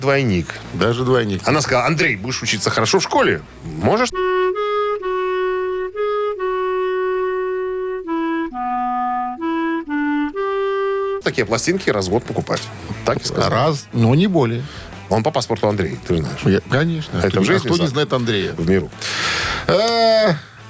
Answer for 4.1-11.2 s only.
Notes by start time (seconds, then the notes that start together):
4.12 F#4
4.53 G#4
4.99 F#4
5.92 G#4
6.36 F#4
8.04 E4
8.50 B3
9.37 E4
9.86 D4
10.33 G4